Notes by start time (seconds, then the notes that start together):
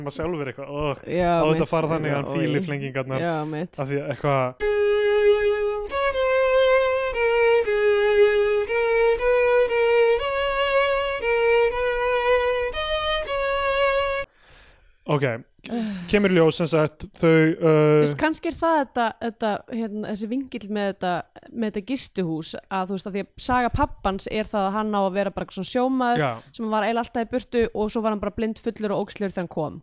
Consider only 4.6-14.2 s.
4.60 G#4
5.90 C#5
6.13 C5
7.13 A#4
7.65 G#4
8.67 A#4
9.19 B4
9.68 A#4
10.19 C#5
11.20 A#4
11.70 B4
12.73 D#5
13.26 C#5